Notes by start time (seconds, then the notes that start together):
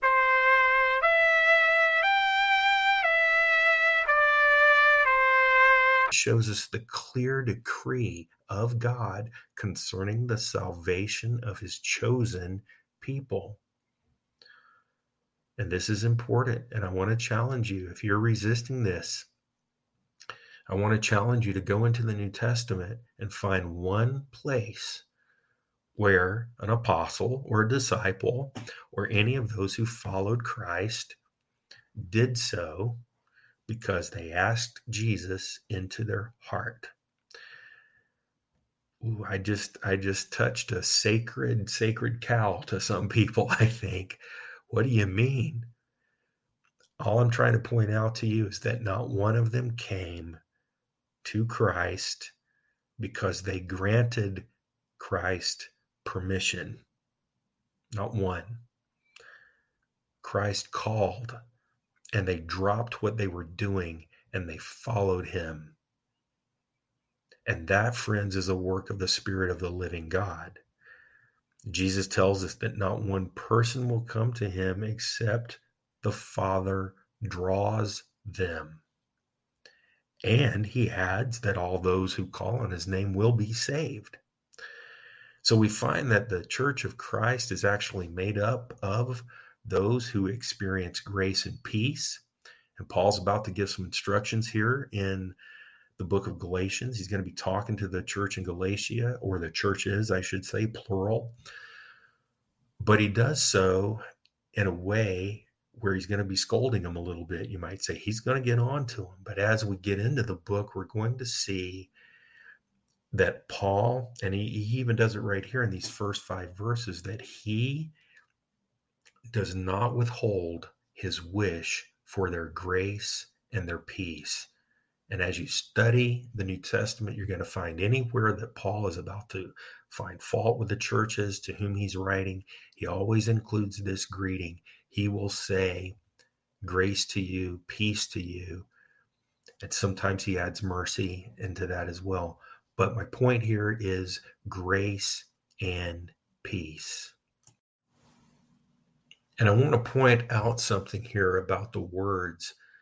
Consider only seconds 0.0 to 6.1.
0.02 C5
1.01 E5
2.02 G5
3.03 E5
4.07 D5
5.05 C5